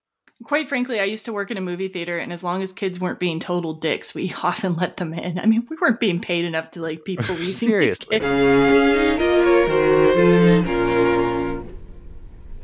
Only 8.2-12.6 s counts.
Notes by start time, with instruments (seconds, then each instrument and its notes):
8.20 cello C#3, viola C#4, violin G#4 F5
8.70 cello C#4
8.94 viola D#4
9.16 cello A#3, viola F4, violin A#4 D#5
9.44 violin C#5
9.67 cello D#3, viola F#4, violin C5
10.15 cello F3, viola F4, violin A4
10.41 viola D#4
10.63 cello A#2, viola C#4, violin F4 A#4